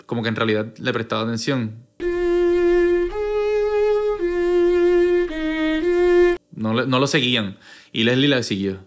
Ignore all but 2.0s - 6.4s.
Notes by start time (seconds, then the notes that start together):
2.00 F4
3.11 G#4
4.19 F4
5.29 D#4
5.81 F4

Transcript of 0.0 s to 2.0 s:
como que en realidad le prestaba atención.